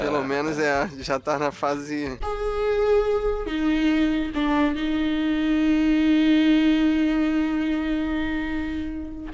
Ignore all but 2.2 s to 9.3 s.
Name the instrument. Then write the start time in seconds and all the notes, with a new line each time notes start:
viola
2.22 G#4
3.46 D#4
4.35 D4
4.75 D#4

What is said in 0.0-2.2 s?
Pelo menos é, já tá na fase.